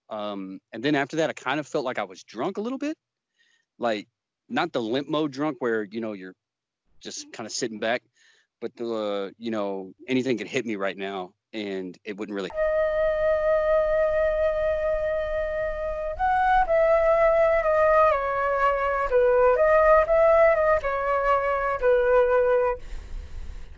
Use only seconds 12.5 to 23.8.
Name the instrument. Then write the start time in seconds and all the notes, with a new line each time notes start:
flute
12.50 D#5
16.16 F#5
16.66 E5
17.63 D#5
18.11 C#5
19.10 B4
19.56 D#5
20.06 E5
20.55 D#5
20.82 C#5
21.80 B4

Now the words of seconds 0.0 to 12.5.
Um, and then after that, I kind of felt like I was drunk a little bit, like not the limp mode drunk where you know you're just kind of sitting back, but the uh, you know anything could hit me right now and it wouldn't really